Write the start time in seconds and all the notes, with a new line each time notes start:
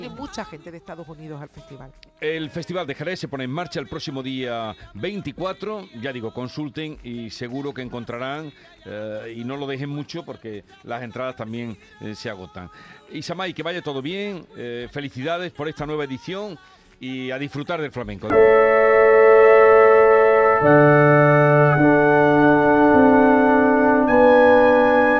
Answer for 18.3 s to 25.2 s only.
18.30 A3 A4 C#5 E5
20.61 D3 D5 F#5
21.76 D4 A4
22.93 C4
24.06 B3 B4 G#5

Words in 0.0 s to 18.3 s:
viene mucha gente de Estados Unidos al festival. El Festival de Jerez se pone en marcha el próximo día 24. Ya digo, consulten y seguro que encontrarán. eh, y no lo dejen mucho porque las entradas también eh, se agotan. Isamay, que vaya todo bien. eh, felicidades por esta nueva edición y a disfrutar del flamenco,